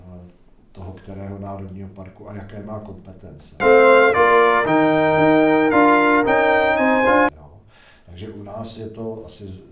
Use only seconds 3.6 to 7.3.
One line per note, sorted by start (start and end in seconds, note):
3.60 4.15 A3
3.60 4.13 C4
3.60 4.13 C5
3.60 4.13 F5
4.13 4.65 A#3
4.13 4.65 F4
4.13 6.77 A#4
4.13 4.65 D5
4.65 5.17 D#3
4.65 5.70 D#4
4.65 5.70 G5
5.17 5.70 D#4
5.70 6.24 D4
5.70 6.24 F4
5.70 6.23 F5
6.24 6.78 C#4
6.24 7.03 D#4
6.24 6.76 G5
6.76 7.05 C4
6.76 7.29 C5
6.76 7.29 G#5
7.06 7.29 D4
7.06 7.29 F4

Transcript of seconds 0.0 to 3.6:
toho kterého národního parku a jaké má kompetence.